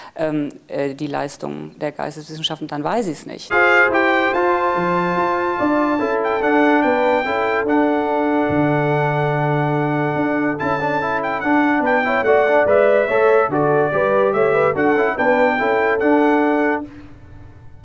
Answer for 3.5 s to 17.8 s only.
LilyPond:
<<
  \new Staff \with { instrumentName = "trumpet" } { \time 4/4 \tempo 4 = 144 f''4 g''4 a''2~ | a''2~ a''8 g''8 fis''4 | g''2 fis''2~ | fis''1~ |
fis''4 a''4. g''8 fis''4 | g''4 fis''4 e''2 | d''2 e''4 fis''4 | g''2 fis''2 | }
  \new Staff \with { instrumentName = "horn" } { \time 4/4 c''1~ | c''4 d''4 a'2 | b'4 a'2.~ | a'1~ |
a'1 | b'8 cis''8 d''2 cis''4 | a'4 b'4 cis''8 b'8 a'4 | b'4 a'2. | }
  \new Staff \with { instrumentName = "trombone" } { \time 4/4 gis'4 g'4 f'2~ | f'2 e'4 d'4~ | d'4 e'4 d'2~ | d'1~ |
d'4 e'8 d'8 e'4 d'4~ | d'8 e'8 fis'8 d'8 b'4 a'4 | fis'4 g'2 fis'8 e'8 | d'4 e'4 d'2 | }
  \new Staff \with { instrumentName = "tuba" } { \time 4/4 f'4 e'4 f'4 f4 | f'4 d'4 cis'4 d'4 | b4 cis'4 d'2 | d1 |
d'4 cis'2 d'4 | b4 a4 gis4 a4 | d4 g4 a4 d'8 cis'8 | b4 cis'4 d'2 | }
>>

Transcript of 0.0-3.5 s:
ähm, äh, die Leistung der Geisteswissenschaften, dann weiß ich es nicht.